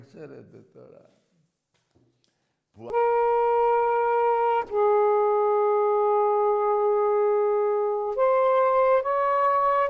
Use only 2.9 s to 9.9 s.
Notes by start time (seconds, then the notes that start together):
2.90 A#4
4.69 G#4
8.16 C5
9.02 C#5